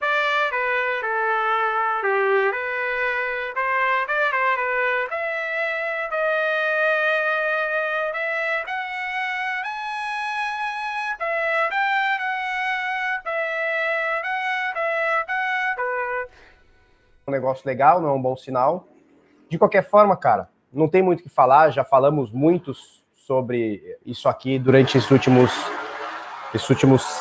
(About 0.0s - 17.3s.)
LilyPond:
\new Staff \with { instrumentName = "trumpet" } { \time 4/4 \tempo 4 = 118 d''4 b'4 a'2 | g'4 b'2 c''4 | d''8 c''8 b'4 e''2 | dis''1 |
e''4 fis''2 gis''4~ | gis''2 e''4 g''4 | fis''2 e''2 | fis''4 e''4 fis''4 b'4 | }